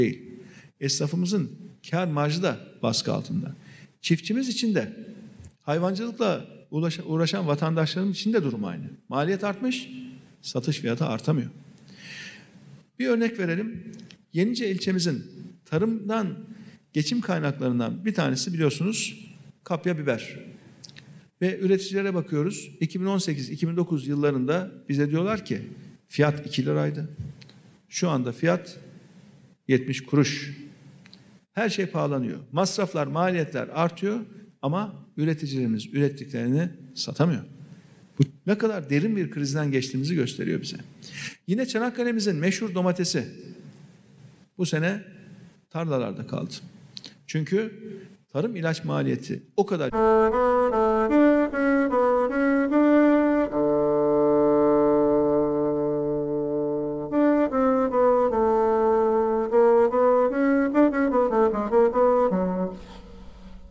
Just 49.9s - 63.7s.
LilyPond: \new Staff \with { instrumentName = "bassoon" } { \time 4/4 \tempo 4 = 150 a4 b4 a4 d'4 | cis'4 b4 cis'4 d'4~ | d'4 d2.~ | d1~ |
d2 d'4 c'4 | b4 a2. | ais4 b4 cis'4 d'8 cis'8 | b8 a8 gis8 ais8 b4 fis4 | }